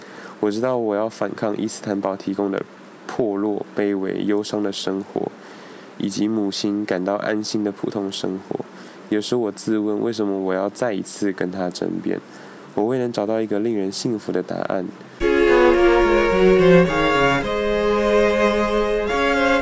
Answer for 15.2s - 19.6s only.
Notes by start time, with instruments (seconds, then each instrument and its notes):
15.20 cello C#4, viola F4, violin G#4 C#5
15.48 cello B3
15.74 cello A#3, violin A#4
16.02 cello G#3
16.30 cello F#3, viola F#4
16.58 cello F3, violin C5
16.85 cello D#3, viola G#4, violin C#5 F5
17.15 cello C#3
17.42 cello G#3, violin C5 D#5
19.07 cello C#4, violin C#5 F5
19.35 violin C5